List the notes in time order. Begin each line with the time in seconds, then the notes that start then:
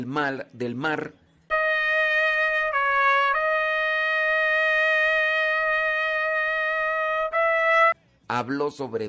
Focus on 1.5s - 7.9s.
1.50 D#5
2.72 C#5
3.33 D#5
7.32 E5